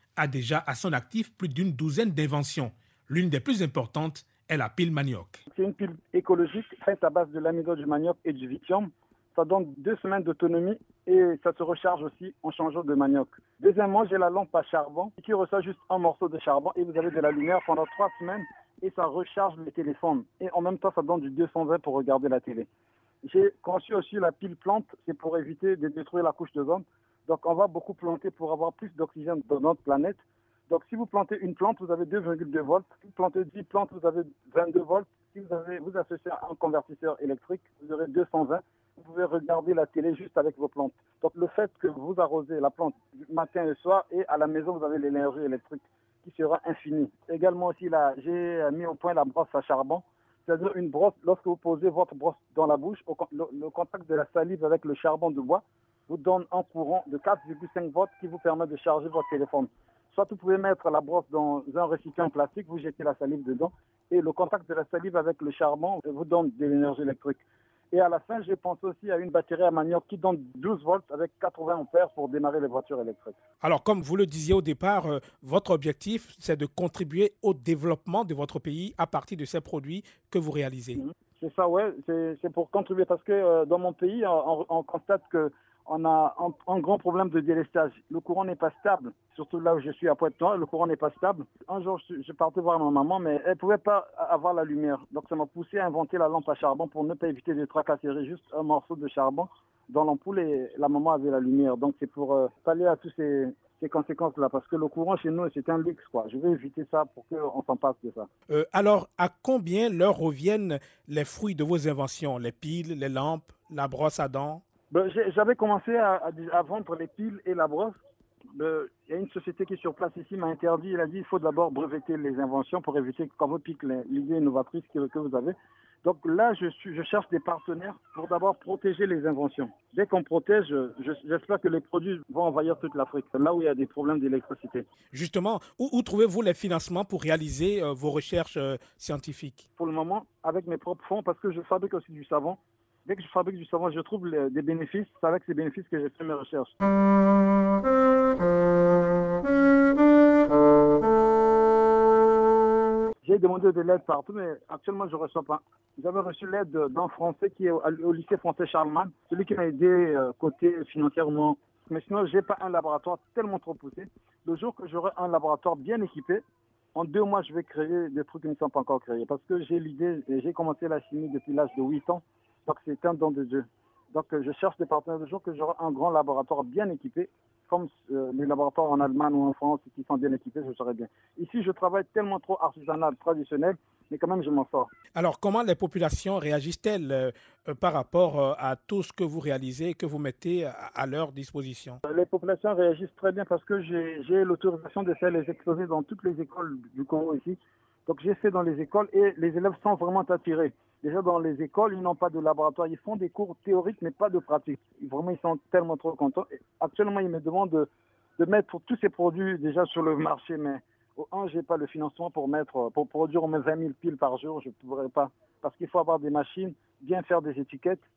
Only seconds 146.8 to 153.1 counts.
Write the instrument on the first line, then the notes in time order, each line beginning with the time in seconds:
bassoon
146.80 G3
147.82 C4
148.38 F3
149.42 C#4
149.95 D4
150.48 D3
151.00 A3